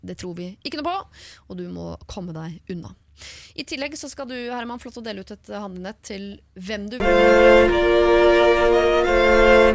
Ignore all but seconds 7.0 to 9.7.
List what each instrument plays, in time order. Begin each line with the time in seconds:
7.00 cello A3, viola F4, violin C5 F5
7.68 cello A#3, violin A#4 D5
8.71 violin D#5
9.03 cello A3, violin C5 F5